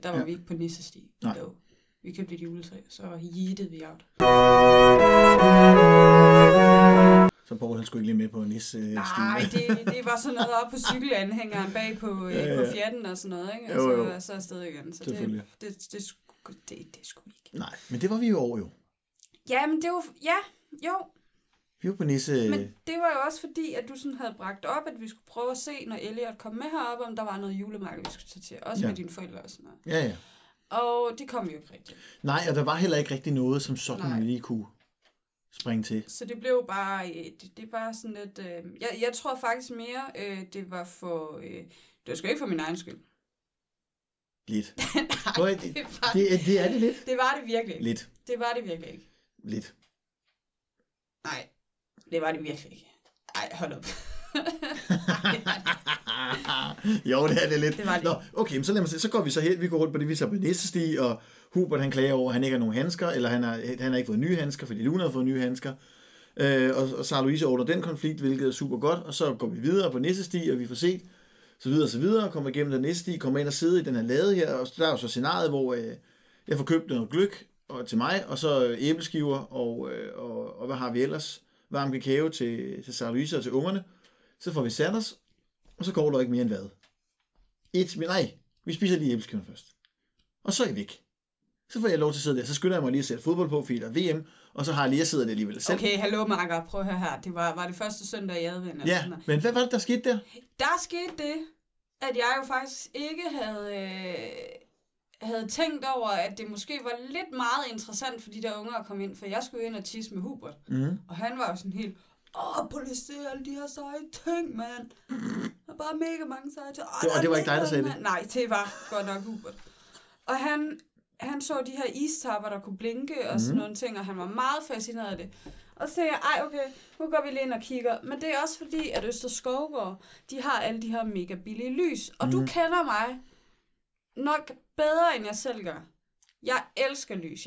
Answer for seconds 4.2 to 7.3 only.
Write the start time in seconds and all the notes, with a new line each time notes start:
4.20 B2 F#4 B4 D#5
4.97 G#3 E4 E5
5.38 F#3 F#4 D#5
5.74 E3 G#4 C#5
6.52 F#3 F#4 A#4
6.95 E4